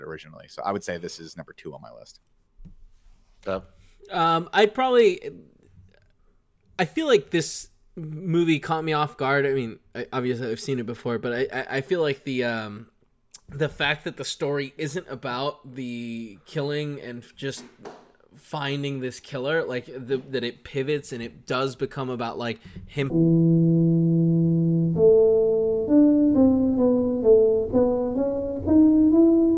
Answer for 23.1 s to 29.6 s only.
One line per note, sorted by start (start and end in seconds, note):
23.10 24.95 E3
24.95 25.87 A3
25.87 26.33 D4
26.34 26.77 C4
26.77 27.22 B3
27.22 27.69 A3
27.72 28.15 B3
28.15 28.61 C#4
28.66 29.11 D#4
29.11 29.57 E4